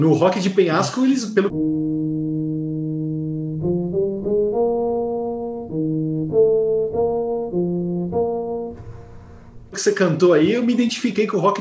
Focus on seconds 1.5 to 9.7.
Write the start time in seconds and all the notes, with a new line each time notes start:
1.50 D#3
3.62 F3
3.92 G3
4.24 G#3
4.52 A#3
5.69 D#3
6.31 A3
6.93 A#3
7.51 F3
8.12 A#3